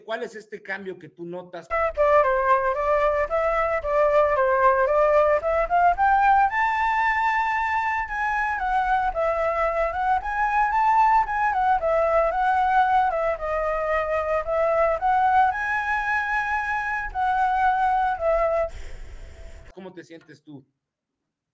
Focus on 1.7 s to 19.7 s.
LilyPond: \new Staff \with { instrumentName = "flute" } { \time 4/4 \tempo 4 = 113 e''8 d''8 c''4 d''4 e''4 | d''4 c''4 d''4 e''8 f''8 | g''4 a''2. | gis''4 fis''4 e''4. fis''8 |
gis''4 a''4 gis''8 fis''8 e''4 | fis''4. e''8 dis''2 | e''4 fis''4 gis''2~ | gis''4 fis''2 e''4 | }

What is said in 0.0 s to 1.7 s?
¿Cuál es este cambio que tú notas?